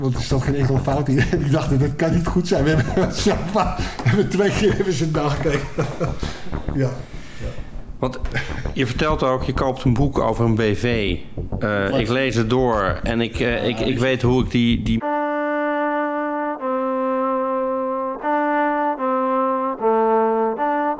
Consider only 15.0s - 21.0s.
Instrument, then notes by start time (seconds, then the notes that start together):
trombone
15.01 D4
16.59 C4
18.22 D4
18.97 C4
19.80 A3
20.56 D4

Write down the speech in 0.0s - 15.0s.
Want er zat geen enkele fout in. En die dachten, dat kan niet goed zijn. We hebben, we hebben twee keer hebben ze het nagekeken. ja. Want je vertelt ook, je koopt een boek over een BV. Uh, ik lees het door en ik, uh, ik, ik weet hoe ik die, die